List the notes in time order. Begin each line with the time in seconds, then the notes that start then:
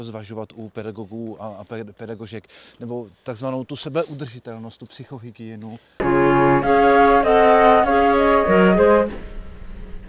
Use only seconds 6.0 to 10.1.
6.00 C#3 F4 G#4 C#5
6.61 C#4 G#4 C#5 F5
7.22 C4 A4 D#5 F#5
7.83 C#4 G#4 C#5 F5
8.16 D#5
8.46 F#3 A#4
8.74 G#3 G#4 C5